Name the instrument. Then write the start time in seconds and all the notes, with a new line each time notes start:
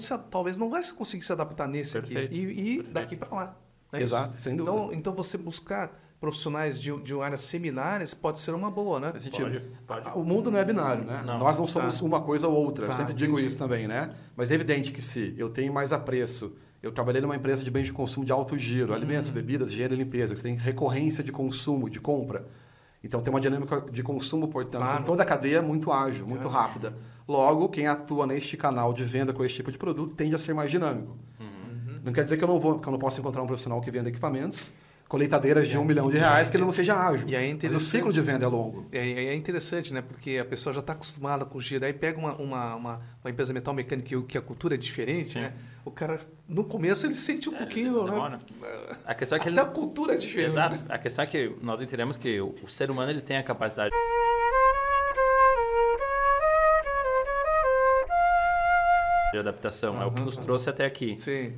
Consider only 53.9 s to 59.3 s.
flute
53.91 A#4
54.51 C5
54.72 C#5
55.15 C5
55.55 A#4
55.99 C#5
56.40 D#5
56.84 C#5
57.03 C5
57.24 C#5
57.44 D#5
57.63 C5
58.09 F5